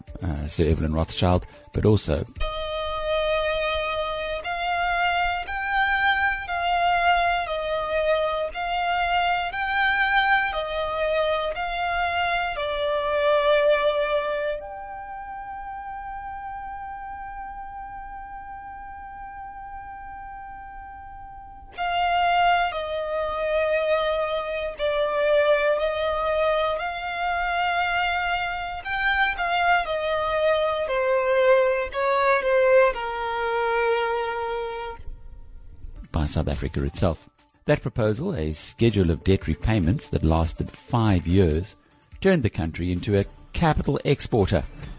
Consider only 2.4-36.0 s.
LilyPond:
\new Staff \with { instrumentName = "violin" } { \time 4/4 \tempo 4 = 59 dis''2 f''4 g''4 | f''4 dis''4 f''4 g''4 | dis''4 f''4 d''2 | g''1~ |
g''2. f''4 | dis''2 d''4 dis''4 | f''2 g''8 f''8 dis''4 | c''4 cis''8 c''8 ais'2 | }